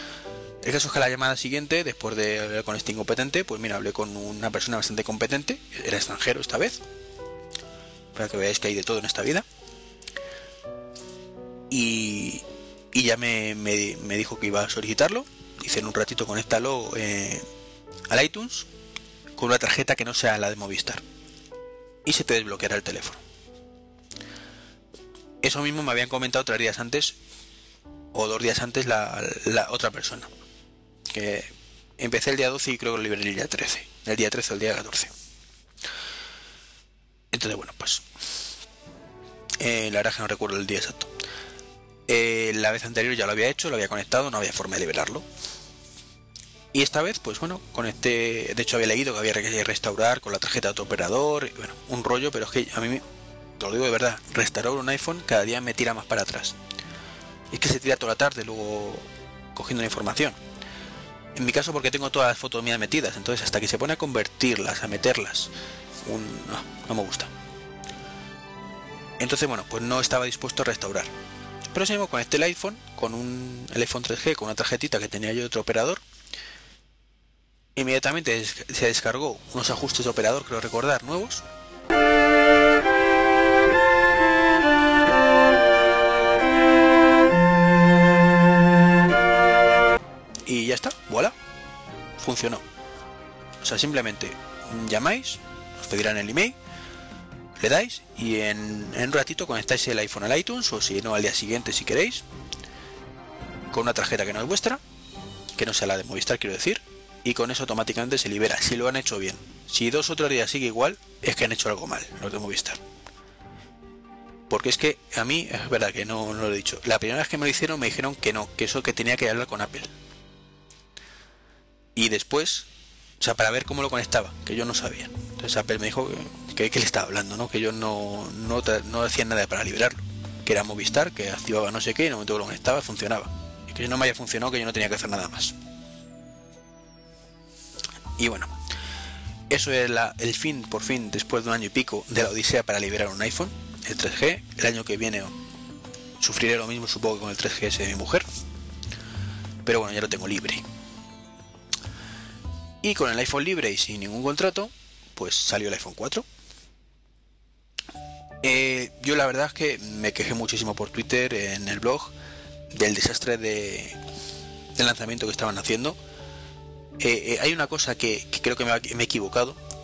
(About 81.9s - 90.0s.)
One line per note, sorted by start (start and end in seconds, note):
81.90 82.80 D4
81.90 82.80 A4
81.90 82.82 D5
81.90 82.80 F5
82.80 83.70 E4
82.80 83.70 G4
82.80 84.62 C5
82.80 83.72 G5
83.72 84.16 F4
83.72 86.39 F4
83.72 85.50 A5
84.17 84.62 E4
84.62 85.07 D4
84.62 86.39 D5
85.09 85.54 C4
85.50 86.41 A#3
85.50 87.29 G5
86.39 87.30 C4
86.39 87.27 E4
86.39 89.08 C5
87.27 89.10 F3
87.27 89.96 F4
87.27 89.09 A5
89.08 89.97 A#3
89.08 89.97 D5
89.08 89.97 F5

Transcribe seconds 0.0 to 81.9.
El caso es que la llamada siguiente, después de hablar con este incompetente, pues mira, hablé con una persona bastante competente, era extranjero esta vez, para que veáis que hay de todo en esta vida. Y, y ya me, me, dijo que iba a solicitarlo. Dice en un ratito conéctalo eh, al iTunes con una tarjeta que no sea la de Movistar. Y se te desbloqueará el teléfono. Eso mismo me habían comentado tres días antes o dos días antes la, la otra persona. Que empecé el día 12 y creo que lo liberé el día 13. El día 13 o el día 14. Entonces, bueno, pues. Eh, la verdad que no recuerdo el día exacto. Eh, la vez anterior ya lo había hecho, lo había conectado, no había forma de liberarlo. Y esta vez, pues bueno, conecté. De hecho, había leído que había que restaurar con la tarjeta de otro operador. Bueno, un rollo, pero es que a mí, te lo digo de verdad, restaurar un iPhone cada día me tira más para atrás. es que se tira toda la tarde luego cogiendo la información. En mi caso, porque tengo todas las fotos mías metidas, entonces hasta que se pone a convertirlas, a meterlas, no, me gusta. Entonces, bueno, pues no estaba dispuesto a restaurar. Pero con este el iPhone, con un iPhone 3G, con una tarjetita que tenía yo de otro operador, Inmediatamente se descargó unos ajustes de operador, creo recordar, nuevos.